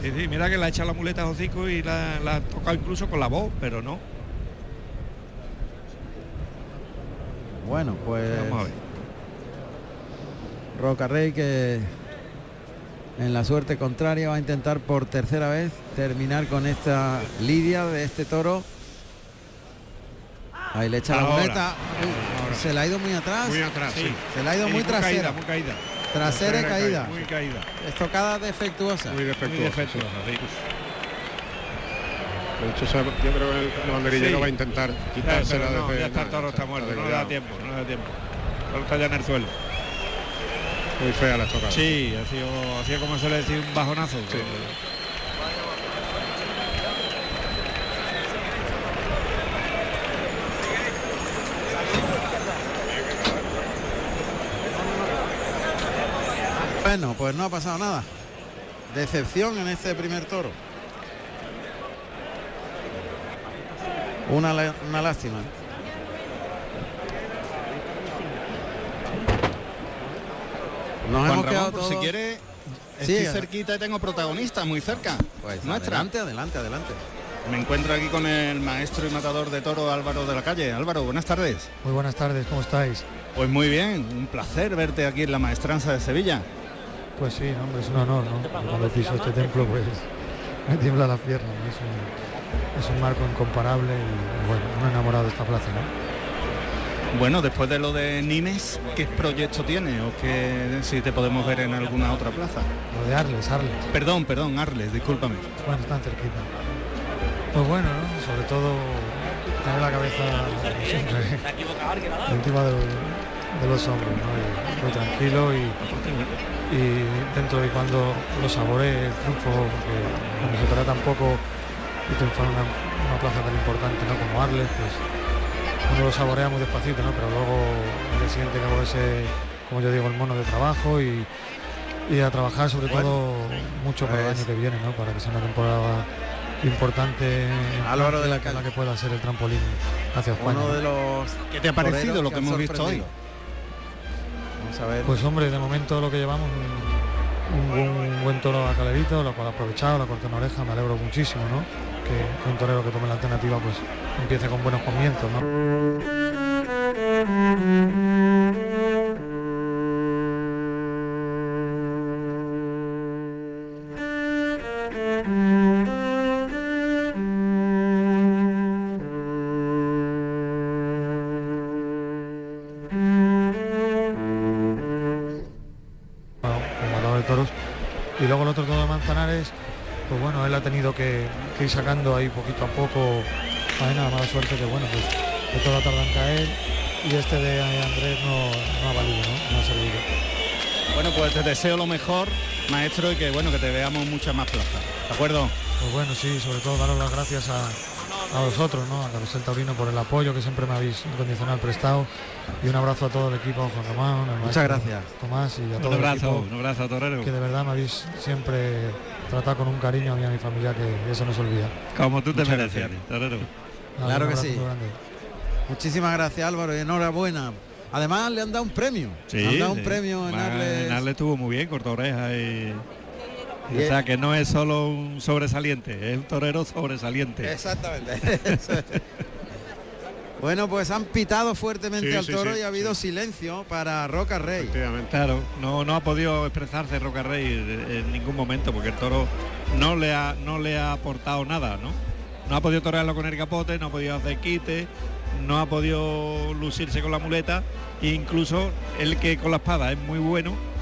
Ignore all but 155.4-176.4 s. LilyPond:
\new Staff \with { instrumentName = "cello" } { \time 4/4 \tempo 4 = 96 d4 d'8 cis'8 b8 a8 g8 fis8 | g4 a4 d2~ | d1~ | d4.~ d16 d'4 ais8 a8 g16~ |
g8. c'4 d'4 g4~ g16~ | g4.~ g16 d2~ d16~ | d1 | g4 a4 a,4 d4 | }